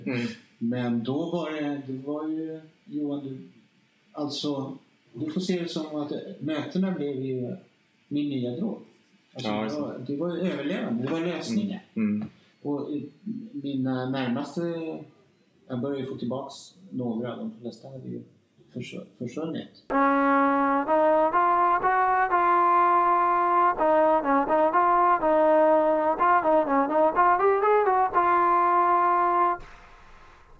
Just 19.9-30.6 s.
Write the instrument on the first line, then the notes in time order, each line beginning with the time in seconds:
trombone
19.90 C#4
20.87 D#4
21.32 F4
21.82 F#4
22.30 F4
23.78 D#4
24.23 C#4
24.48 D#4
24.73 F4
25.20 D#4
26.19 F4
26.43 D#4
26.66 C#4
26.88 D#4
27.15 F4
27.39 G4
27.62 G#4
27.85 F#4
28.14 F4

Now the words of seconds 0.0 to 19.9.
Mm. Men då var det, det var ju, Johan, du, alltså, du får se det som att mötena blev ju min nya drog. Alltså, Ja, det, var, det var ju överlevande, det var lösningen. Mm. Och i- mina närmaste, jag började ju få tillbaks några, de flesta hade ju försv- försvunnit.